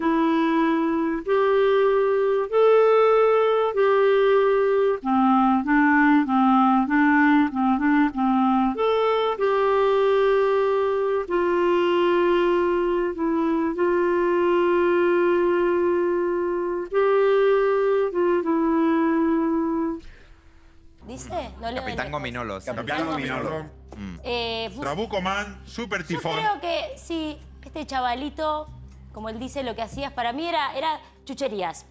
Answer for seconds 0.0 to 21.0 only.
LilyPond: \new Staff \with { instrumentName = "clarinet" } { \time 4/4 \tempo 4 = 96 e'2 g'2 | a'2 g'2 | c'4 d'4 c'4 d'4 | c'8 d'8 c'4 a'4 g'4~ |
g'2 f'2~ | f'4 e'4 f'2~ | f'2. g'4~ | g'4 f'8 e'2~ e'8 | }